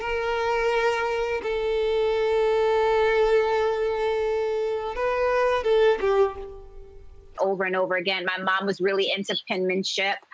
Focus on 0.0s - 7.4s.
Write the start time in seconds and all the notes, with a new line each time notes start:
0.00 A#4
1.42 A4
4.95 B4
5.63 A4
6.00 G4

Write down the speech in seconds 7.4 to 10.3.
over and over again. My mom was really into penmanship.